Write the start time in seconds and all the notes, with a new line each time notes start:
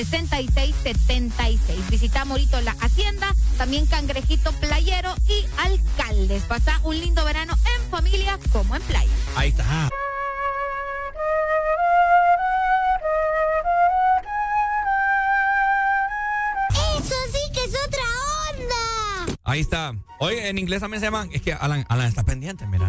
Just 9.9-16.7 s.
9.90 C#5
11.15 D#5
11.76 F5
12.36 F#5
13.01 D#5
13.63 F5
13.88 F#5
14.25 G#5
14.84 G5
16.07 G#5
16.54 G5